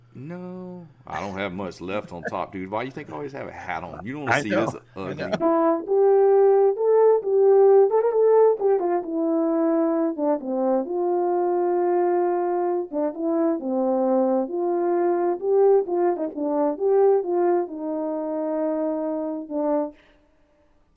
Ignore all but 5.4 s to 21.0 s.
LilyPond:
\new Staff \with { instrumentName = "horn" } { \time 4/4 \tempo 4 = 132 e'4 g'2 a'4 | g'4. a'16 ais'16 a'4 g'8 f'8 | e'2~ e'8 d'8 c'4 | f'1~ |
f'8 d'8 e'4 c'2 | f'2 g'4 f'8. dis'16 | d'4 g'4 f'4 dis'4~ | dis'2. d'4 | }